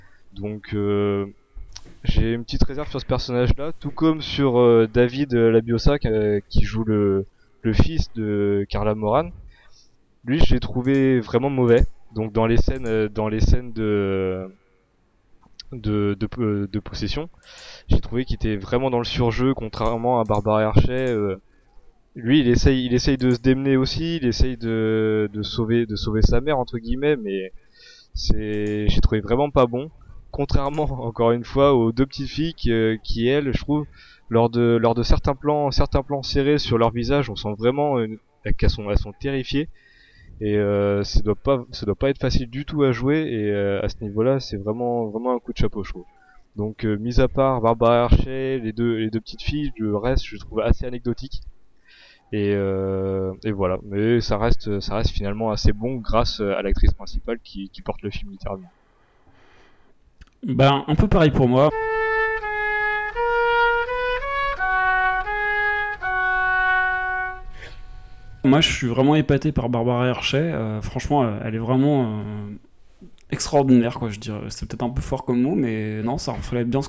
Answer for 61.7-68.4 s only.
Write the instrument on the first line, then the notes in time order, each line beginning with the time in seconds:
oboe
61.70 A4
62.41 G#4
63.15 A#4
63.87 B4
64.20 C#5
64.57 F#4
65.24 G#4
66.01 F#4